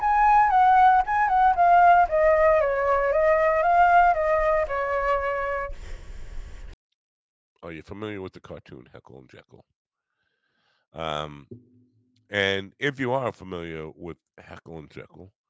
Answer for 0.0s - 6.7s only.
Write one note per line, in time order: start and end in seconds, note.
0.00 0.50 G#5
0.50 1.02 F#5
1.06 1.28 G#5
1.28 1.54 F#5
1.55 2.07 F5
2.08 2.60 D#5
2.60 3.12 C#5
3.12 3.62 D#5
3.62 4.14 F5
4.14 4.66 D#5
4.67 5.72 C#5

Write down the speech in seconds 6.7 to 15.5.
Are you familiar with the cartoon Heckle and Jeckle? Um, and if you are familiar with Heckle and Jeckle,